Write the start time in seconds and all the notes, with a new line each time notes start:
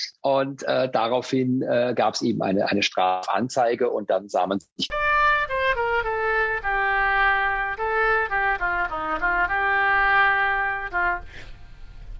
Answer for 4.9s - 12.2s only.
4.90 D5
5.49 C5
5.75 A#4
6.03 A4
6.62 G4
7.77 A4
8.29 G4
8.59 F4
8.90 D#4
9.20 F4
9.48 G4
10.91 F4